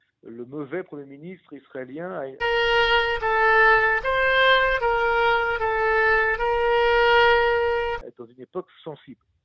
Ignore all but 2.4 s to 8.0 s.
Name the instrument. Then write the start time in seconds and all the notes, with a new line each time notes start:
oboe
2.40 A#4
3.21 A4
4.03 C5
4.80 A#4
5.59 A4
6.38 A#4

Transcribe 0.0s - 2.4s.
le mauvais Premier ministre israélien